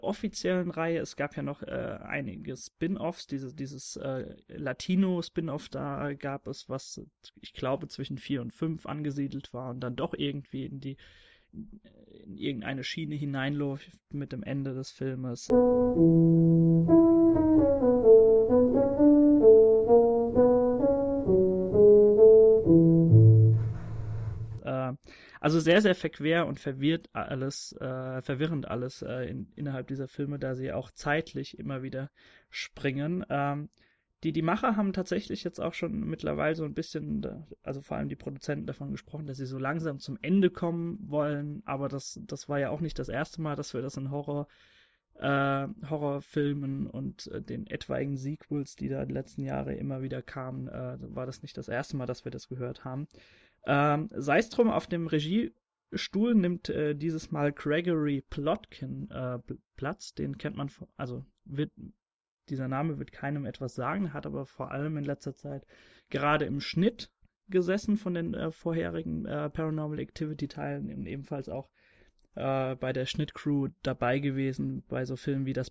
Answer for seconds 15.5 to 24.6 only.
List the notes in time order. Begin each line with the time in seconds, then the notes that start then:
15.50 B3
15.95 E3
16.88 E4
17.34 D#4
17.57 C#4
17.80 B3
18.02 A3
18.49 B3
18.73 C#4
18.97 D4
19.40 A3
19.87 A#3
20.35 B3
20.79 C#4
21.26 F#3
21.72 G#3
22.17 A3
22.65 E3
23.09 A2